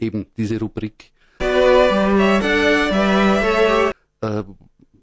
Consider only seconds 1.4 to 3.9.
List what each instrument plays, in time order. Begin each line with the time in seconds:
1.40 cello B3, viola F#4, violin B4 D5
1.89 cello G3, viola G4
2.16 violin C#5 E5
2.40 cello D4, viola A4, violin D5 F#5
2.90 cello G3, viola B4, violin E5
3.40 cello A3, viola A4, violin C#5
3.67 viola G4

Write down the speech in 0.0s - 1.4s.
eben diese Rubrik